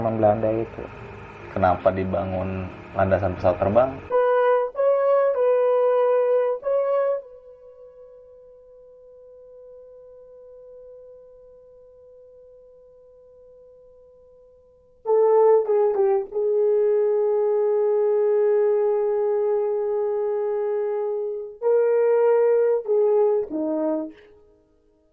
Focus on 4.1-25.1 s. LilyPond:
\new Staff \with { instrumentName = "horn" } { \time 4/4 \tempo 4 = 96 b'4 cis''4 b'2 | cis''4 b'2.~ | b'1~ | b'1~ |
b'4. a'4 gis'8 g'8 gis'8~ | gis'1~ | gis'1 | ais'2 gis'4 dis'4 | }